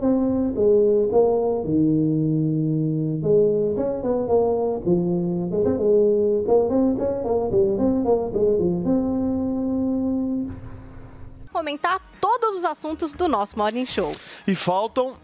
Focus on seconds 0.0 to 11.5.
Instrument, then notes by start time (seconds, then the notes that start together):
tuba
0.00 C4
0.55 G#3
1.11 A#3
1.64 D#3
3.22 G#3
3.76 C#4
4.03 B3
4.27 A#3
4.85 F3
5.51 G#3
5.65 C4
5.78 G#3
6.47 A#3
6.69 C4
6.98 C#4
7.24 A#3
7.51 G3
7.78 C4
8.05 A#3
8.34 G#3
8.58 F3
8.84 C4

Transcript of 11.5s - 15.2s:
comentar todos os assuntos do nosso Morning Show. E faltam